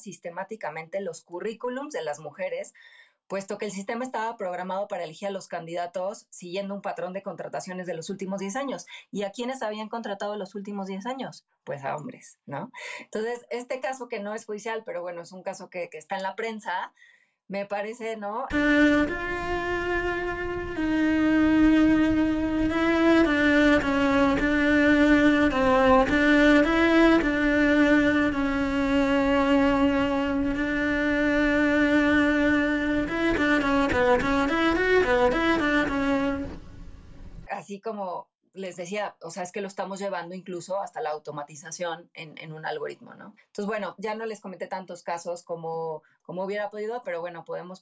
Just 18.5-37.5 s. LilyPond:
\new Staff \with { instrumentName = "cello" } { \time 4/4 \tempo 4 = 107 d'4 f'2. | dis'2.~ dis'8 e'8~ | e'8 d'4 cis'4 d'4.~ | d'8 c'4 d'4 e'4 d'8~ |
d'4. cis'2~ cis'8~ | cis'4. d'2~ d'8~ | d'2 e'8 d'8 cis'8 b8 | cis'8 e'8 fis'8 b8 e'8 d'8 cis'4 | }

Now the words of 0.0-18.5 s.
sistemáticamente los currículums de las mujeres, puesto que el sistema estaba programado para elegir a los candidatos siguiendo un patrón de contrataciones de los últimos 10 años. ¿Y a quiénes habían contratado los últimos 10 años? Pues a hombres, ¿no? Entonces, este caso que no es judicial, pero bueno, es un caso que, que está en la prensa, me parece, ¿no?